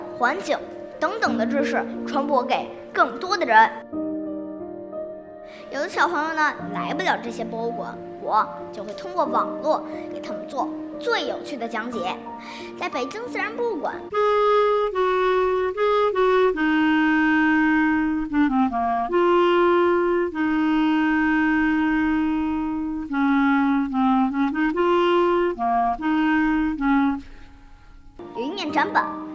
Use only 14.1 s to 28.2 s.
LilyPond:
\new Staff \with { instrumentName = "clarinet" } { \time 4/4 \tempo 4 = 147 gis'2 fis'2 | gis'4 fis'4 dis'2~ | dis'2~ dis'16 d'8 c'8 ais8.~ | ais16 f'2. dis'8.~ |
dis'1~ | dis'2 cis'2 | c'4 cis'8 dis'8 f'2 | ais4 dis'2 cis'4 | }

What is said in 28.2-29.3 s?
有一面展板，